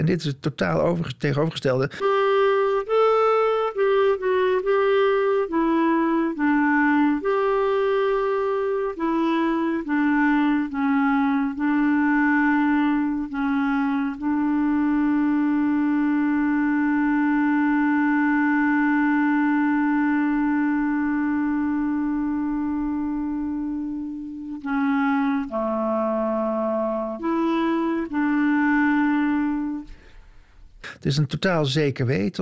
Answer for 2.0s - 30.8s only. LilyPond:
\new Staff \with { instrumentName = "clarinet" } { \time 4/4 \tempo 4 = 69 g'4 a'4 g'8 fis'8 g'4 | e'4 d'4 g'2 | e'4 d'4 cis'4 d'4~ | d'4 cis'4 d'2~ |
d'1~ | d'1~ | d'2 cis'4 a4~ | a4 e'4 d'2 | }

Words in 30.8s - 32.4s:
Het is een totaal zeker weten.